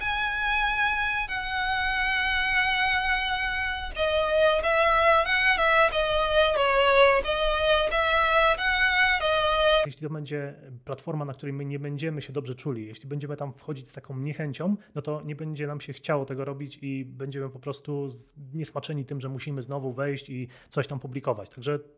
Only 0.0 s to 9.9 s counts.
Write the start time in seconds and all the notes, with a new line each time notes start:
0.00 G#5
1.27 F#5
3.95 D#5
4.63 E5
5.25 F#5
5.57 E5
5.92 D#5
6.56 C#5
7.24 D#5
7.91 E5
8.57 F#5
9.20 D#5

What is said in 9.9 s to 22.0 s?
jeśli to będzie platforma, na której my nie będziemy się dobrze czuli, jeśli będziemy tam wchodzić z taką niechęcią, no to nie będzie nam się chciało tego robić i będziemy po prostu niesmaczeni tym, że musimy znowu wejść i coś tam publikować. Także